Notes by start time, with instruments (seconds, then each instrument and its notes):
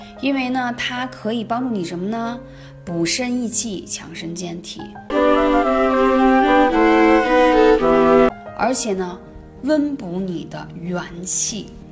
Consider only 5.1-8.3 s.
5.10 bassoon B3, viola D4 G4, flute D5
5.35 flute E5
5.52 flute F5
5.63 bassoon C4, viola C4, flute E5
5.90 flute C5
6.17 flute G5
6.42 bassoon B3, viola D4
6.69 bassoon A3, viola E4 C5, flute F#5
7.23 bassoon B3, viola D#4 B4
7.53 viola A4
7.78 bassoon E3, viola B3 G4, flute E5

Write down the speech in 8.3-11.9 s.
而且呢。温补你的元气，